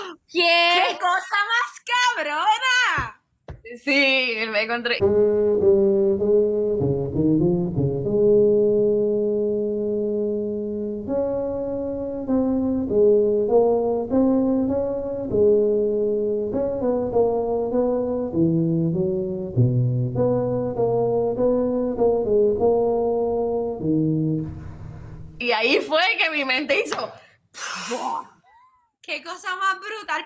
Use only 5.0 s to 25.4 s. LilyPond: \new Staff \with { instrumentName = "tuba" } { \time 4/4 \tempo 4 = 99 gis4 g4 gis4 cis8 dis8 | f8 cis8 gis2.~ | gis2 cis'2 | c'4 gis4 ais4 c'4 |
cis'4 gis2 cis'8 b8 | ais4 b4 e4 fis4 | b,4 b4 ais4 b4 | ais8 gis8 ais2 dis4 | }